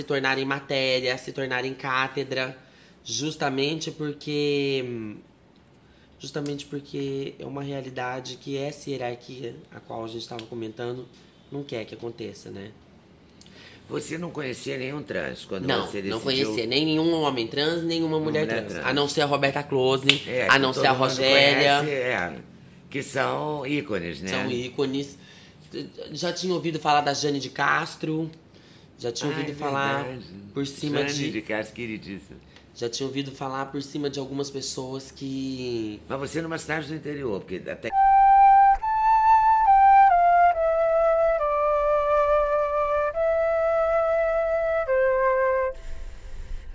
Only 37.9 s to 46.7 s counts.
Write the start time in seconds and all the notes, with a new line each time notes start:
37.90 G5
38.81 A5
39.66 G5
40.09 F5
40.53 E5
41.38 D5
43.13 E5
44.86 C5